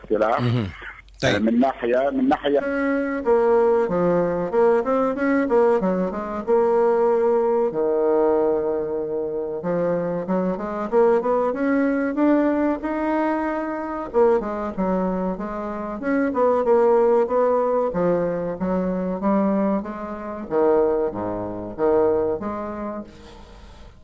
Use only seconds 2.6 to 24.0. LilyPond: \new Staff \with { instrumentName = "bassoon" } { \time 4/4 \tempo 4 = 94 cis'4 ais4 f4 ais8 c'8 | cis'8 ais8 fis8 gis8 ais2 | dis2. f4 | fis8 gis8 ais8 b8 cis'4 d'4 |
dis'2 ais8 gis8 fis4 | gis4 cis'8 b8 ais4 b4 | f4 fis4 g4 gis4 | dis4 gis,4 dis4 gis4 | }